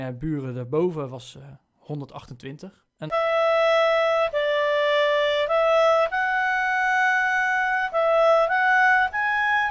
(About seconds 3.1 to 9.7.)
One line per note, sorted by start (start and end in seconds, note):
3.10 4.30 E5
4.32 5.48 D5
5.48 6.08 E5
6.11 7.91 F#5
7.91 8.48 E5
8.48 9.08 F#5
9.11 9.71 G#5